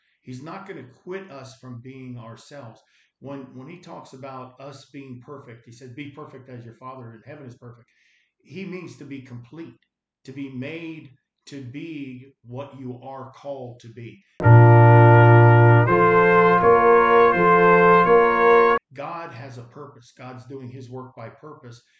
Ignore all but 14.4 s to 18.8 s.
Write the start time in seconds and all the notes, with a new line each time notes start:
14.40 A#2 D4 F4 A#4
15.86 F3 F4 A4 C5
16.59 A#3 A#4 C#5
17.32 F3 A4 C5
18.04 A#3 A#4 C#5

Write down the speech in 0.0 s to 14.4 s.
He's not going to quit us from being ourselves. When when he talks about us being perfect he said be perfect as your father in heaven is perfect. He means to be complete to be made to be what you are called to be